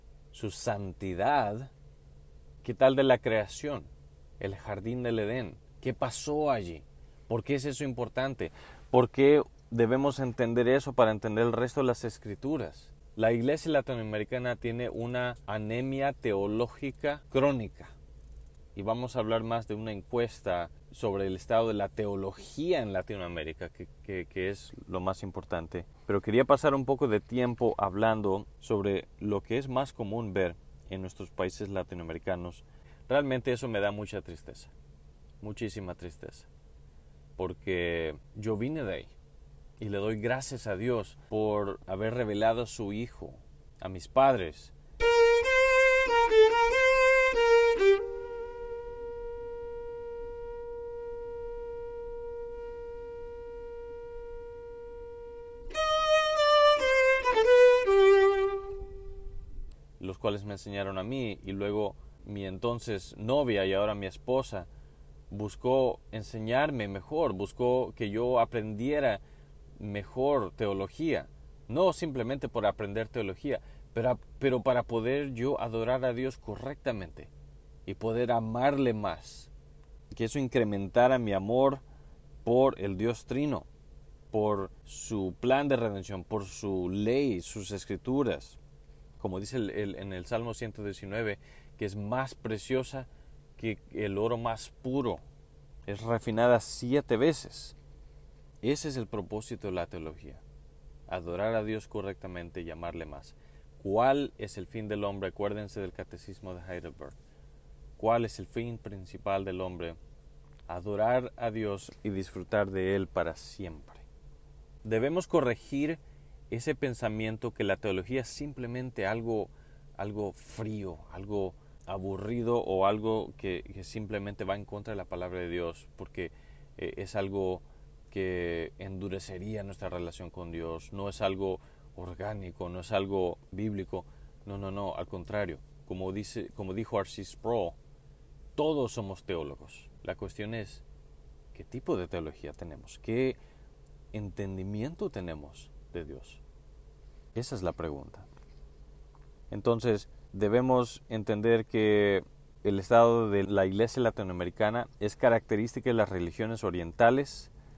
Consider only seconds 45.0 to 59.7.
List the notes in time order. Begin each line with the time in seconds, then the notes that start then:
45.00 A#4
45.43 C5
46.07 A#4
46.29 A4
46.50 A#4
46.71 C5
47.33 A#4
47.78 G4
47.98 A#4
55.74 D#5
56.36 D5
56.79 C5
57.23 B4
57.34 A4
57.44 B4
57.85 G4